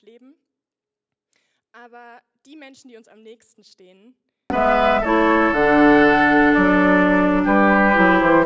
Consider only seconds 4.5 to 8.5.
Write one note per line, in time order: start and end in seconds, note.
4.50 5.02 G#3
4.50 5.01 B3
4.50 5.00 B4
4.50 5.04 E5
5.00 5.51 A3
5.00 5.55 E4
5.00 7.42 A4
5.00 5.53 C#5
5.51 6.53 D3
5.51 7.93 D4
5.51 6.53 F#5
6.53 7.45 F#3
6.53 7.42 D5
7.44 7.96 G3
7.44 8.45 G4
7.44 8.19 B4
7.93 8.21 F#3
7.93 8.44 E4
8.19 8.45 E3
8.19 8.45 C5